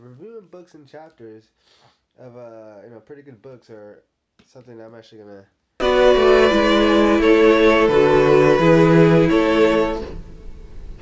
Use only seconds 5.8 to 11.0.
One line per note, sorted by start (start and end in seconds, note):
5.80 6.15 B3
5.80 6.50 F#4
5.80 7.20 B4
5.80 7.20 D5
6.15 6.50 A3
6.50 7.19 G#3
6.50 7.89 E4
7.19 7.88 A3
7.19 8.60 A4
7.19 7.87 C#5
7.87 8.58 D3
7.87 8.60 F#4
7.87 9.27 B4
8.58 9.28 E3
8.58 10.00 E4
8.58 9.30 G#4
9.28 10.01 A3
9.28 10.00 A4
9.28 9.98 C#5